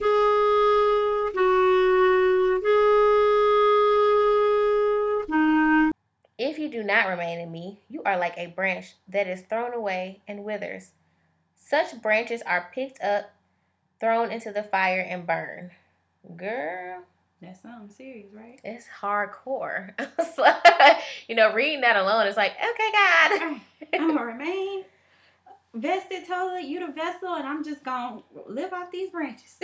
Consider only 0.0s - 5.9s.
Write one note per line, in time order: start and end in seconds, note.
0.01 1.32 G#4
1.34 2.61 F#4
2.61 5.24 G#4
5.28 5.92 D#4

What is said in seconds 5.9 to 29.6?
if you do not remain in me, you are like a branch that is thrown away and withers. Such branches are picked up, thrown into the fire, and burned. Girl, That's something serious, right? it's hardcore. You know, reading that alone, it's like, okay, God. I'm gonna remain vested totally. You the vessel, and I'm just gonna live off these branches.